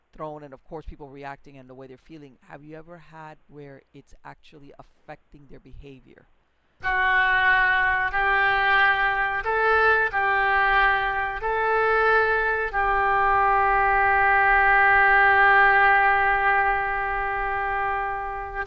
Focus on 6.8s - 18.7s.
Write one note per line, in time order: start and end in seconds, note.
6.83 8.11 F#4
8.11 9.43 G4
9.44 10.10 A4
10.12 11.41 G4
11.41 12.72 A4
12.72 18.65 G4